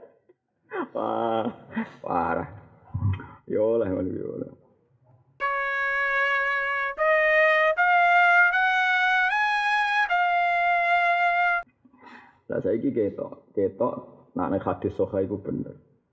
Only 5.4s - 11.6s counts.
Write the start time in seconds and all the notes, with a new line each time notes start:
5.40 C#5
6.97 D#5
7.77 F5
8.52 F#5
9.30 G#5
10.09 F5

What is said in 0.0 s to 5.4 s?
Wah, parah. Yo lah, yo lah.